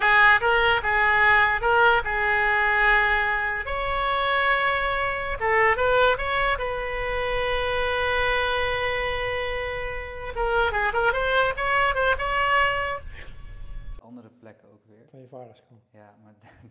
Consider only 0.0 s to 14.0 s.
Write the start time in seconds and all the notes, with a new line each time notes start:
0.00 G#4
0.40 A#4
0.82 G#4
1.61 A#4
2.04 G#4
3.65 C#5
5.39 A4
5.76 B4
6.17 C#5
6.58 B4
10.35 A#4
10.72 G#4
10.93 A#4
11.12 C5
11.56 C#5
11.94 C5
12.18 C#5